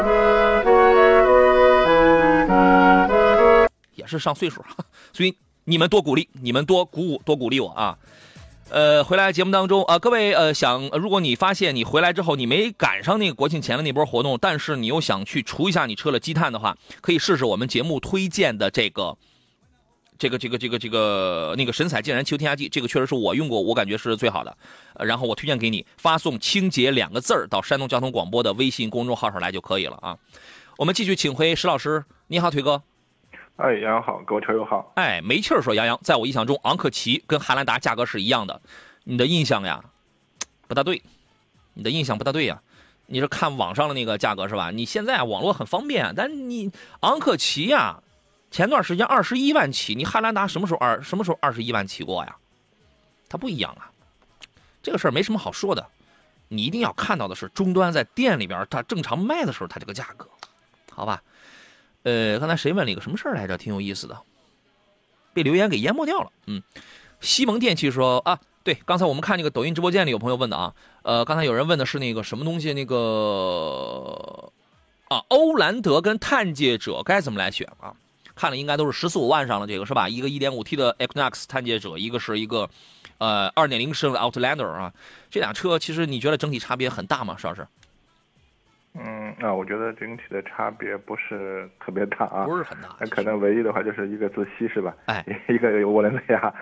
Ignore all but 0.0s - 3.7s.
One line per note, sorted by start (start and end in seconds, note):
0.00 0.61 G#3
0.00 0.62 G#4
0.00 0.65 B4
0.00 0.62 E5
0.62 1.25 A#3
0.62 1.85 F#4
0.62 1.23 C#5
0.62 0.93 F#5
0.95 1.25 E5
1.23 1.84 B3
1.23 2.45 B4
1.23 1.85 D#5
1.84 2.45 E3
1.84 2.15 E4
1.84 2.46 G#5
2.16 2.45 D#4
2.45 3.07 F#3
2.45 3.07 C#4
2.45 3.07 A#4
2.45 3.09 F#5
3.07 3.37 G#3
3.07 3.67 G#4
3.07 3.37 B4
3.07 3.67 E5
3.37 3.67 A#3
3.37 3.67 C#5